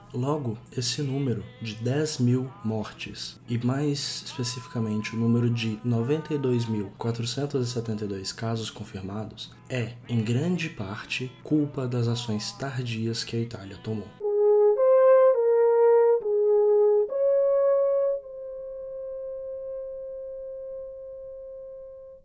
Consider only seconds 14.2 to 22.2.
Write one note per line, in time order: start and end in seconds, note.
14.20 14.76 G#4
14.76 15.34 C5
15.34 16.21 A#4
16.21 17.07 G#4
17.08 18.22 C#5
18.22 22.25 C5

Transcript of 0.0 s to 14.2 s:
Logo, esse número de 10 mil mortes e mais especificamente o número de 92.472 casos confirmados é, em grande parte, culpa das ações tardias que a Itália tomou.